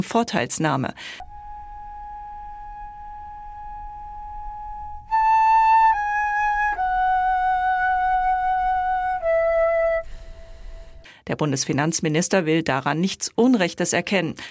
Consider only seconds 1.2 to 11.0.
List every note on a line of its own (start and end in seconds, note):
1.20 5.10 G#5
5.10 5.92 A5
5.92 6.74 G#5
6.76 9.21 F#5
9.21 10.03 E5